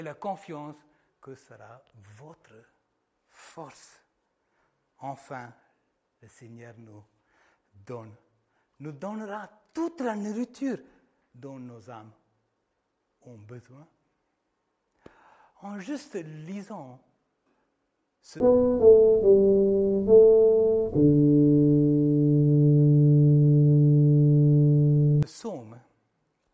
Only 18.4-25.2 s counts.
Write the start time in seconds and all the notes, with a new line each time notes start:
18.40 B3
18.79 A3
19.22 G3
20.06 A3
20.94 D3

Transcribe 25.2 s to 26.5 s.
psaume,